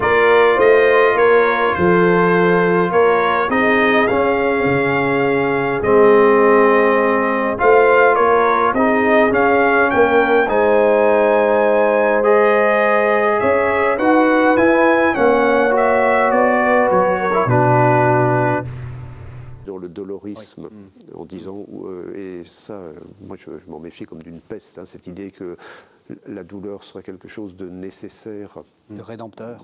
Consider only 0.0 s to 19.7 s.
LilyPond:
<<
  \new Staff \with { instrumentName = "trumpet" } { \time 4/4 \tempo 4 = 103 d''4 dis''4 cis''4 c''4~ | c''4 cis''4 dis''4 f''4~ | f''2 dis''2~ | dis''4 f''4 cis''4 dis''4 |
f''4 g''4 gis''2~ | gis''4 dis''2 e''4 | fis''4 gis''4 fis''4 e''4 | d''4 cis''4 b'2 | }
  \new Staff \with { instrumentName = "horn" } { \time 4/4 ais'4 c''4 ais'4 a'4~ | a'4 ais'4 gis'2~ | gis'1~ | gis'4 c''4 ais'4 gis'4~ |
gis'4 ais'4 c''2~ | c''2. cis''4 | b'2 cis''2~ | cis''8 b'4 ais'8 fis'2 | }
  \new Staff \with { instrumentName = "trombone" } { \time 4/4 f'1~ | f'2 dis'4 cis'4~ | cis'2 c'2~ | c'4 f'2 dis'4 |
cis'2 dis'2~ | dis'4 gis'2. | fis'4 e'4 cis'4 fis'4~ | fis'4.~ fis'16 e'16 d'2 | }
  \new Staff \with { instrumentName = "tuba" } { \time 4/4 ais4 a4 ais4 f4~ | f4 ais4 c'4 cis'4 | cis2 gis2~ | gis4 a4 ais4 c'4 |
cis'4 ais4 gis2~ | gis2. cis'4 | dis'4 e'4 ais2 | b4 fis4 b,2 | }
>>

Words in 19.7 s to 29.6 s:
dans le dolorisme en disant, et ça, moi je, m'en méfie comme d'une peste, hein, cette idée que la douleur serait quelque chose de nécessaire. De rédempteur.